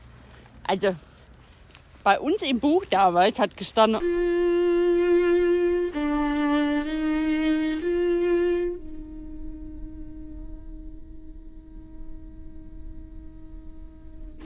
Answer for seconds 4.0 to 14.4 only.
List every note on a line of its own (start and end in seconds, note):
4.00 5.90 F4
5.94 6.85 D4
6.85 7.80 D#4
7.81 8.75 F4
8.75 14.45 D#4